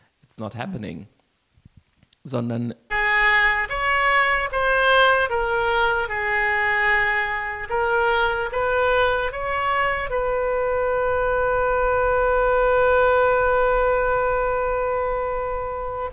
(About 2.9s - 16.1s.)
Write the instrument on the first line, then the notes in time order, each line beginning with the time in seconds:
oboe
2.90 G#4
3.69 C#5
4.52 C5
5.29 A#4
6.08 G#4
7.69 A#4
8.52 B4
9.31 C#5
10.10 B4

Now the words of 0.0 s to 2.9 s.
It's not happening. Mhm. Sondern